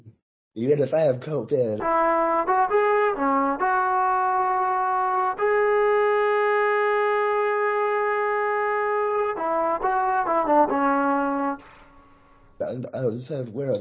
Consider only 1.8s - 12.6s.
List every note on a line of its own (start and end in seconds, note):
1.80 2.46 E4
2.46 2.69 F#4
2.69 3.14 G#4
3.15 3.59 C#4
3.59 5.37 F#4
5.38 9.36 G#4
9.36 9.81 E4
9.82 10.26 F#4
10.26 10.46 E4
10.46 10.68 D4
10.69 11.58 C#4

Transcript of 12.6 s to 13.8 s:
I- I'll just have to wear a